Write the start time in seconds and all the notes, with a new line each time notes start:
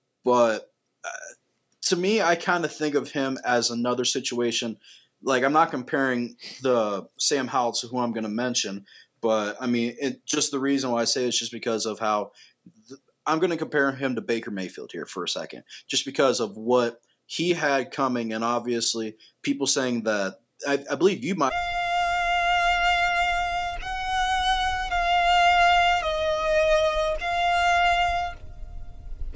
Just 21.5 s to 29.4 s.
21.50 F5
23.81 F#5
24.90 F5
26.02 D#5
27.20 F5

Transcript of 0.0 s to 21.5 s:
But uh, to me, I kind of think of him as another situation like I'm not comparing the Sam Howell to who I'm going to mention, but I mean, it, just the reason why I say it's just because of how th- I'm going to compare him to Baker Mayfield here for a second, just because of what he had coming, and obviously people saying that I, I believe you might